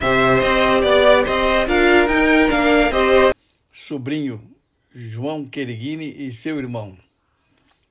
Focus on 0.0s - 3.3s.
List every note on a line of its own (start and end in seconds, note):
0.00 0.41 C3
0.00 1.67 G4
0.00 0.81 C5
0.00 0.39 E5
0.39 0.83 C4
0.39 0.81 D#5
0.81 1.25 B3
0.81 1.23 D5
1.25 1.67 C4
1.25 1.66 C5
1.25 1.68 D#5
1.67 2.07 D4
1.67 2.09 F4
1.67 2.91 A#4
1.67 2.07 F5
2.07 2.49 D#4
2.07 2.48 D#4
2.07 2.49 G5
2.48 2.90 A#3
2.48 2.90 D4
2.48 2.91 F5
2.90 3.32 C4
2.90 3.32 G4
2.90 3.32 C5
2.90 3.32 D#5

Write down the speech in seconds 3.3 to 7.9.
sobrinho João Quereguini e seu irmão.